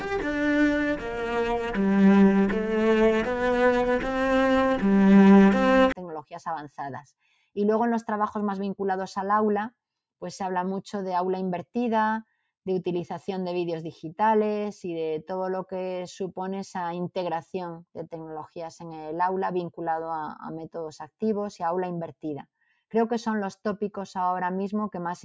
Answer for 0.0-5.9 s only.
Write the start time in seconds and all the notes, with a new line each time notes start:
0.00 G4
0.22 D4
0.98 A#3
1.73 G3
2.50 A3
3.24 B3
4.02 C4
4.80 G3
5.53 C4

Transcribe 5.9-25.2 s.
tecnologías avanzadas. Y luego en los trabajos más vinculados al aula, pues se habla mucho de aula invertida, de utilización de vídeos digitales y de todo lo que supone esa integración de tecnologías en el aula vinculado a, métodos activos y aula invertida. Creo que son los tópicos ahora mismo que más